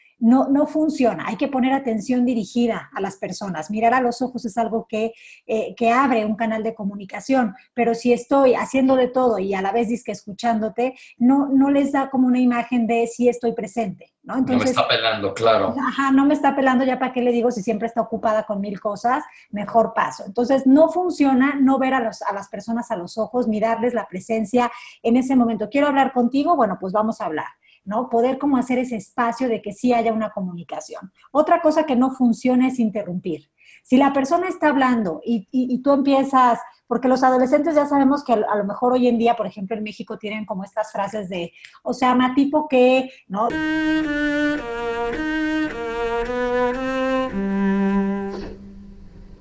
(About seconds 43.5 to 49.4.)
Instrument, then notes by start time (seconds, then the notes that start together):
cello
43.50 D#4
44.04 D4
44.58 A#3
45.15 D#4
45.71 A#3
46.26 B3
46.75 C4
47.32 G3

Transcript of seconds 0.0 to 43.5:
no, no funciona. Hay que poner atención dirigida a las personas. Mirar a los ojos es algo que, eh, que abre un canal de comunicación, pero si estoy haciendo de todo y a la vez que escuchándote, no, no les da como una imagen de si estoy presente. ¿no? no me está pelando, claro. Ajá, no me está pelando, ya para qué le digo si siempre está ocupada con mil cosas, mejor paso. Entonces, no funciona no ver a, los, a las personas a los ojos, mirarles la presencia en ese momento. Quiero hablar contigo, bueno, pues vamos a hablar. ¿No? Poder como hacer ese espacio de que sí haya una comunicación. Otra cosa que no funciona es interrumpir. Si la persona está hablando y, tú empiezas, porque los adolescentes ya sabemos que a lo mejor hoy en día, por ejemplo, en México tienen como estas frases de, o sea, una tipo que, ¿no?